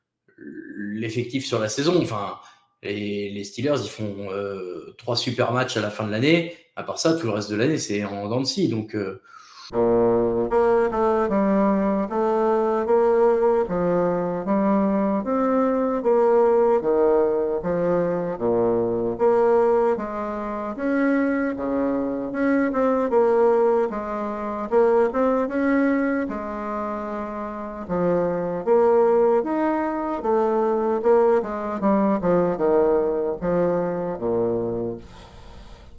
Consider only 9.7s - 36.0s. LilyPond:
\new Staff \with { instrumentName = "bassoon" } { \time 4/4 \tempo 4 = 76 ais,4 ais8 a8 g4 a4 | ais4 f4 g4 c'4 | ais4 dis4 f4 ais,4 | ais4 gis4 cis'4 cis4 |
cis'8 c'8 ais4 gis4 ais8 c'8 | cis'4 gis2 f4 | ais4 dis'4 a4 ais8 gis8 | g8 f8 dis4 f4 ais,4 | }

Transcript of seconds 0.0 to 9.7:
l'effectif sur la saison. Enfin, les, Steelers, ils font euh, trois super matchs à la fin de l'année. À part ça, tout le reste de l'année, c'est en dents de scie. Donc,